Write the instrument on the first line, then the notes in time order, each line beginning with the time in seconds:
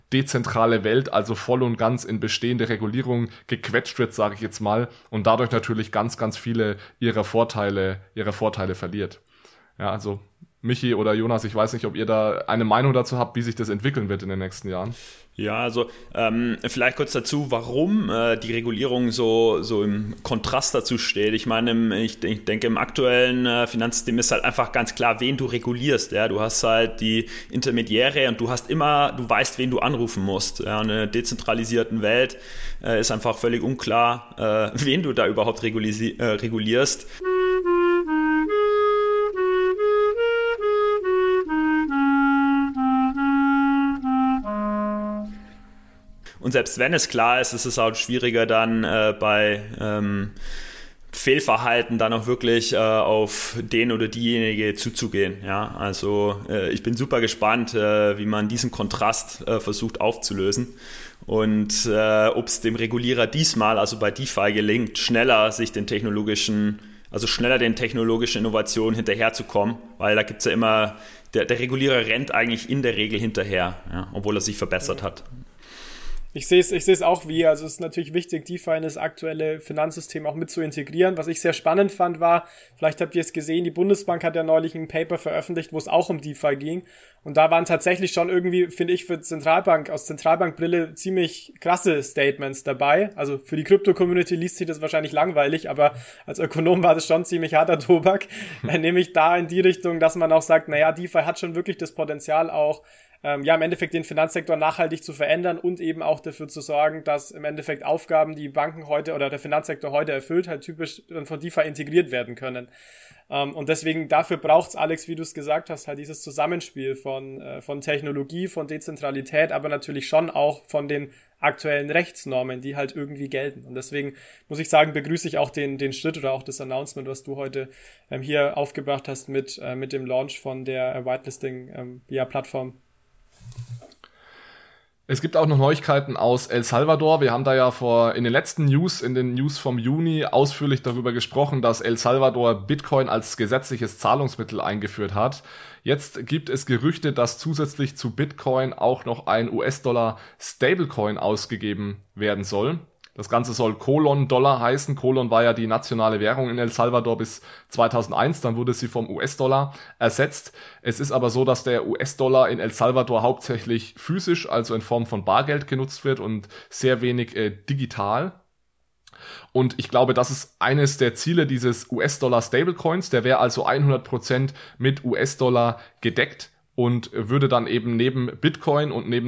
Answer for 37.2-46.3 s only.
clarinet
37.20 F#4
37.61 F4
38.03 D#4
38.46 G#4
39.32 F#4
39.75 G#4
40.14 A#4
40.58 G#4
41.00 F#4
41.45 D#4
41.86 C#4
42.72 C4
43.12 C#4
44.00 C4
44.41 G#3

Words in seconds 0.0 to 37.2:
dezentrale Welt also voll und ganz in bestehende Regulierung gequetscht wird, sage ich jetzt mal, und dadurch natürlich ganz, ganz viele ihrer Vorteile, ihrer Vorteile verliert. Ja, also Michi oder Jonas, ich weiß nicht, ob ihr da eine Meinung dazu habt, wie sich das entwickeln wird in den nächsten Jahren. Ja, also ähm, vielleicht kurz dazu, warum äh, die Regulierung so, so im Kontrast dazu steht. Ich meine, ich, ich denke, im aktuellen äh, Finanzsystem ist halt einfach ganz klar, wen du regulierst. Ja? Du hast halt die Intermediäre und du hast immer, du weißt, wen du anrufen musst. Ja? In einer dezentralisierten Welt äh, ist einfach völlig unklar, äh, wen du da überhaupt äh, regulierst.